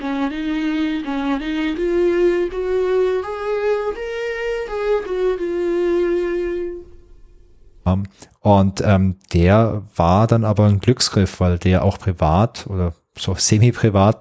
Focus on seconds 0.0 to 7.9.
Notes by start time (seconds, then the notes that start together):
0.00 C#4
0.30 D#4
1.04 C#4
1.40 D#4
1.76 F4
2.51 F#4
3.22 G#4
3.95 A#4
4.68 G#4
5.05 F#4
5.37 F4